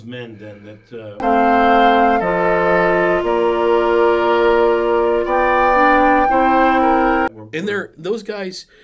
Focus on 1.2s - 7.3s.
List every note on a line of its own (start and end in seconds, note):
1.20 2.20 A3
1.20 2.22 C4
1.20 2.19 C5
1.20 2.21 F5
2.19 3.22 F3
2.19 5.75 F4
2.19 3.20 A4
2.19 3.22 D#5
3.22 5.25 A#3
3.22 5.25 A#4
3.22 5.25 D5
5.25 6.27 B3
5.25 6.26 D5
5.25 7.28 G5
5.75 6.26 D4
6.28 7.28 C4
6.28 7.28 E4
6.28 6.80 C5
6.81 7.28 A#4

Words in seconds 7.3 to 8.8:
were. And they're those guys,